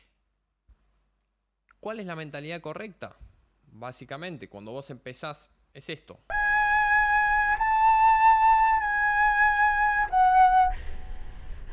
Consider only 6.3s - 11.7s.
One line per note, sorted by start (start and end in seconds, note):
6.30 7.56 G#5
7.58 8.80 A5
8.80 10.06 G#5
10.10 10.73 F#5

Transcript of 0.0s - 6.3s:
¿Cuál es la mentalidad correcta? Básicamente, cuando vos empezás, es esto.